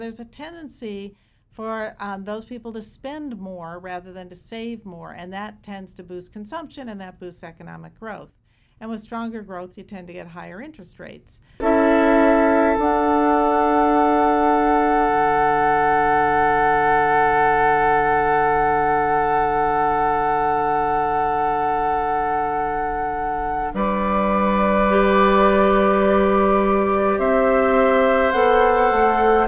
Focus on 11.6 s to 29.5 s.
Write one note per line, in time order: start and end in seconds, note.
11.60 12.75 C#4
11.60 12.77 E4
11.60 23.72 A4
11.60 12.77 E5
12.77 24.88 D4
12.77 15.09 D4
12.77 23.74 F#5
15.09 23.73 D3
23.73 27.18 G3
23.73 27.18 B4
23.73 27.19 D5
24.89 28.34 G4
27.18 28.33 C4
27.18 29.47 C5
27.18 28.31 E5
28.31 28.90 B3
28.31 29.47 A4
28.31 29.47 F#5
28.90 29.47 A3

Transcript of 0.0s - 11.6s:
there's a tendency for um, those people to spend more rather than to save more, and that tends to boost consumption and that boosts economic growth. And with stronger growth, you tend to get higher interest rates.